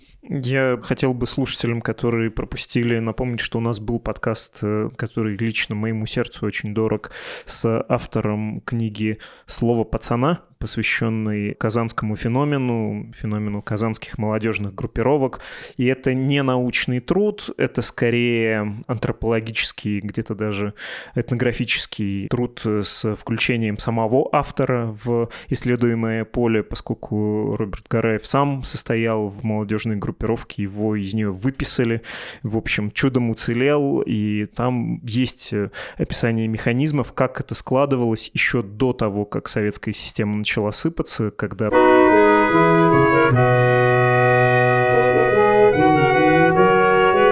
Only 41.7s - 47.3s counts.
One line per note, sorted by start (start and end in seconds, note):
41.71 42.10 B3
41.71 42.50 D#4
41.71 42.12 F#4
41.71 42.91 B4
42.10 42.50 G#3
42.10 43.12 G#4
42.50 42.90 E3
42.50 43.30 E4
42.91 43.29 C#3
42.91 43.31 C#5
43.12 43.32 A#4
43.29 44.91 B2
43.29 45.32 F#4
43.29 45.94 B4
43.29 45.72 D#5
44.92 45.13 B3
45.15 45.30 A#3
45.30 45.71 G#3
45.30 45.72 G#4
45.72 45.94 D#3
45.72 47.31 F#4
45.72 46.52 F#5
45.94 46.14 C#3
45.94 46.12 A#4
46.12 46.32 D#3
46.12 46.53 B4
46.32 46.52 E3
46.54 47.12 F#3
46.54 47.14 A#4
46.54 47.31 C#5
47.12 47.31 G#3
47.12 47.31 B4